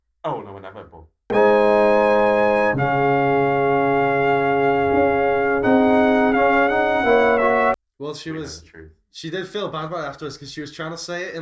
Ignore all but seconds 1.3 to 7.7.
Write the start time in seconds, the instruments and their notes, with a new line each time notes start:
1.30 tuba G#3, trombone D#4, horn C5, trumpet G#5
2.73 tuba C#3, trombone C#4, horn G#4, trumpet F5
4.92 tuba C#4
5.62 tuba C4, trombone D#4, trumpet F#5
6.33 tuba C#4, trombone C#4, trumpet F5
6.68 trombone D#4, trumpet F#5
7.03 tuba A#3, trombone E4, horn C#5
7.37 trombone F#4, trumpet E5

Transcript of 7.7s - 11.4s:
well, she we was she did feel bad about it afterwards because she was trying to say it in